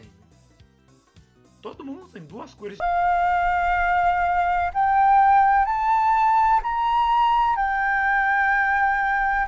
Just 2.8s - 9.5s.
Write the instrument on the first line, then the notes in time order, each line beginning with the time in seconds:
flute
2.80 F5
4.73 G5
5.65 A5
6.63 A#5
7.56 G5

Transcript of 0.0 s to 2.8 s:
ainda. Todo mundo tem duas cores